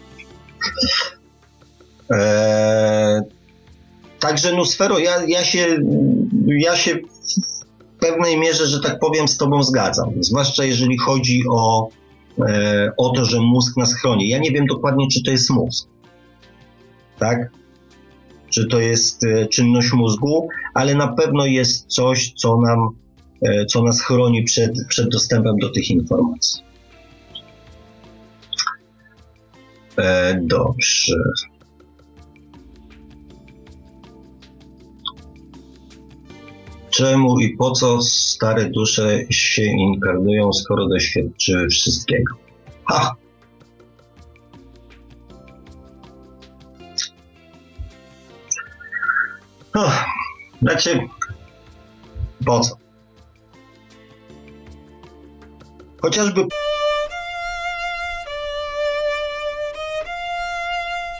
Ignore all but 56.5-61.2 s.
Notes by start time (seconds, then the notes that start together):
56.50 D5
57.10 F5
58.26 D5
59.74 D#5
60.05 F5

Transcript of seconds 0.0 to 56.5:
Eee, Także Nusfero, ja, ja, się, ja się w pewnej mierze, że tak powiem, z Tobą zgadzam. Zwłaszcza jeżeli chodzi o, e, o to, że mózg nas chroni. Ja nie wiem dokładnie, czy to jest mózg. Tak? Czy to jest e, czynność mózgu, ale na pewno jest coś, co nam, e, co nas chroni przed, przed dostępem do tych informacji. E, dobrze. Czemu i po co stare dusze się inkarnują, skoro doświadczyły wszystkiego? Ha! Oh, znaczy, po co? Chociażby